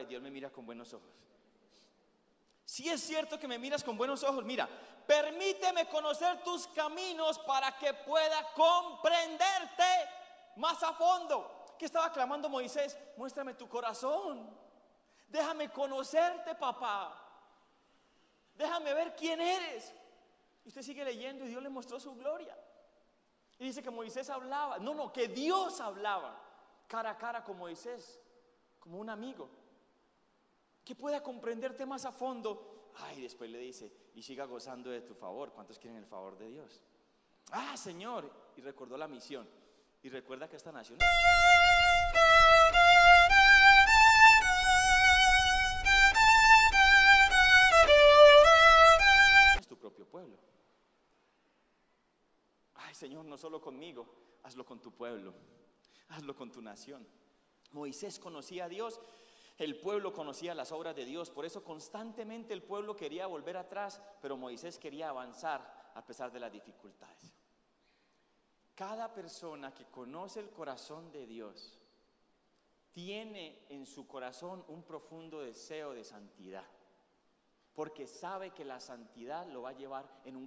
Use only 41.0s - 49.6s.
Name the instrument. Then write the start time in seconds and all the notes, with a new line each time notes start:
violin
41.00 F5
42.14 E5
42.73 F5
43.29 G5
43.86 A5
44.41 F#5
45.84 G5
46.14 A5
46.72 G5
47.31 F#5
47.71 E5
47.87 D5
48.43 E5
48.98 G5